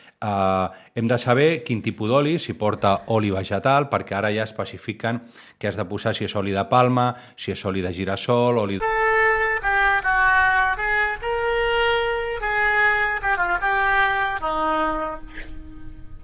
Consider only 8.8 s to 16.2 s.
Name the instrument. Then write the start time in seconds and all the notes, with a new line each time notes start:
oboe
8.80 A4
9.62 G4
10.03 F#4
10.77 G#4
11.21 A#4
12.40 G#4
13.22 G4
13.37 F4
13.61 G4
14.40 D#4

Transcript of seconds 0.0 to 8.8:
eh, hem de saber quin tipus d'oli, si porta oli vegetal, perquè ara ja especifiquen que has de posar si és oli de palma, si és oli de girassol, oli